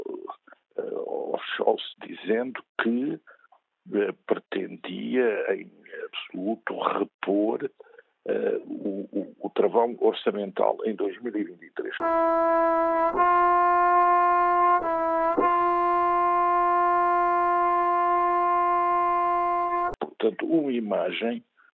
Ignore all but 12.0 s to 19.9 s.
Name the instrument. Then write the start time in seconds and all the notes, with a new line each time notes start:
trombone
12.00 E4
13.16 F4
14.81 E4
15.39 F4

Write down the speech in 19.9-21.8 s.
Portanto, uma imagem